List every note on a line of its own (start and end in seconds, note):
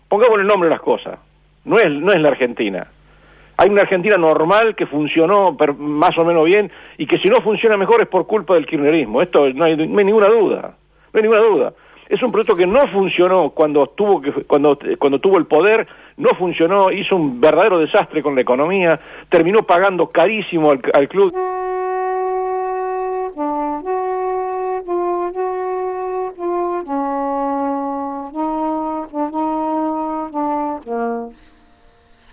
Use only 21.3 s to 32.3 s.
21.30 23.30 F#4
23.33 23.81 D4
23.81 24.81 F#4
24.82 25.31 F4
25.31 26.31 F#4
26.35 26.82 F4
26.82 28.31 C#4
28.31 29.06 D#4
29.10 29.29 D4
29.29 30.29 D#4
30.29 30.79 D4
30.83 31.33 A#3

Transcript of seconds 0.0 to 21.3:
Pongamos el nombre de las cosas. No es, no es la Argentina. Hay una Argentina normal que funcionó más o menos bien y que si no funciona mejor es por culpa del kirchnerismo. Esto no hay ninguna duda. No hay ninguna duda. Es un proyecto que no funcionó cuando tuvo, que, cuando, cuando tuvo el poder, no funcionó, hizo un verdadero desastre con la economía, terminó pagando carísimo al, al Club